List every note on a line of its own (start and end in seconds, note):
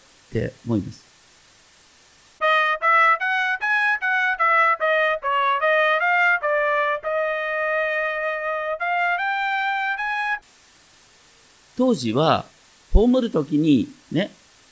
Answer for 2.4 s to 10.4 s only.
2.40 2.80 D#5
2.81 3.19 E5
3.19 3.59 F#5
3.60 4.00 G#5
4.00 4.38 F#5
4.38 4.78 E5
4.80 5.20 D#5
5.22 5.60 C#5
5.60 5.99 D#5
5.99 6.39 F5
6.41 7.01 D5
7.03 8.79 D#5
8.79 9.18 F5
9.18 9.97 G5
9.97 10.37 G#5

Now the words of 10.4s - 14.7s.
当時は、葬るときにね、